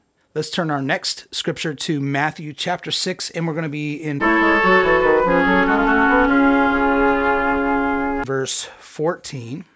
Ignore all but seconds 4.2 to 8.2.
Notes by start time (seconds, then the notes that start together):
4.20 A3 E4 A4 C#5
4.40 G#3
4.62 F#3 F#4
4.82 E3
5.00 D#3 B4
5.24 F3 C#4 G#4
5.45 F#3 A4
5.66 G#3 F#4
5.76 F4
5.85 A3 F#4
6.08 B3
6.27 C#4 F4 G#4
6.70 C#3